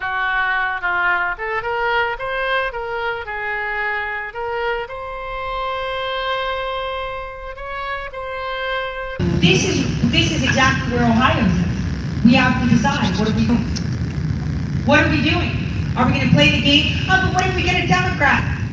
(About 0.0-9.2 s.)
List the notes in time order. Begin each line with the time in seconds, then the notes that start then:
0.00 F#4
0.81 F4
1.38 A4
1.62 A#4
2.19 C5
2.72 A#4
3.25 G#4
4.33 A#4
4.88 C5
7.55 C#5
8.12 C5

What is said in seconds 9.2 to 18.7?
this is this is exactly where Ohio is. We have to decide what are we doing. What are we doing? Are we going to play the game? Oh, but what if we get a Democrat?